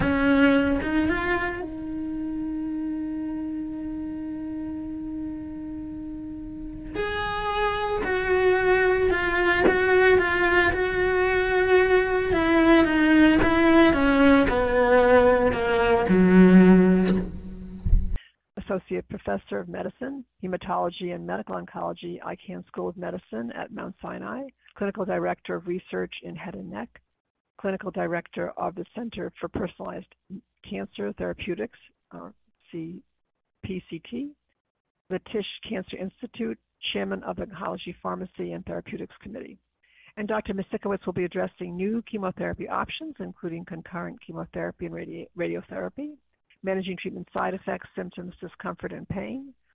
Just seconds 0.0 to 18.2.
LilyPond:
\new Staff \with { instrumentName = "cello" } { \time 4/4 \tempo 4 = 112 cis'4. dis'8 f'4 dis'4~ | dis'1~ | dis'1~ | dis'4 gis'2 fis'4~ |
fis'4 f'4 fis'4 f'4 | fis'2. e'4 | dis'4 e'4 cis'4 b4~ | b4 ais4 fis2 | }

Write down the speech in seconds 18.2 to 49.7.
Associate Professor of Medicine, Hematology and Medical Oncology, Icahn School of Medicine at Mount Sinai, Clinical Director of Research in Head and Neck, Clinical Director of the Center for Personalized Cancer Therapeutics, uh, CPCT, the Tisch Cancer Institute, Chairman of the Oncology Pharmacy and Therapeutics Committee. And Dr. Misiukiewicz will be addressing new chemotherapy options, including concurrent chemotherapy and radi- radiotherapy, managing treatment side effects, symptoms, discomfort, and pain,